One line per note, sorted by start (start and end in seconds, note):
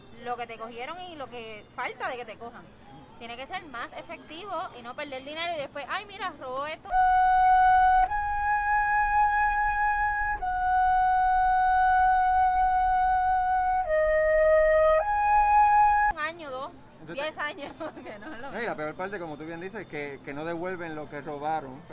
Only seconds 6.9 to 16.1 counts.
6.90 8.05 F#5
8.07 10.38 G#5
10.39 13.84 F#5
13.84 14.99 D#5
14.99 16.11 G#5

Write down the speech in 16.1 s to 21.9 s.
un año, dos, Entonces- diez años. que no es lo No, y la peor parte, como tú bien dices, es que, que no devuelven lo que robaron.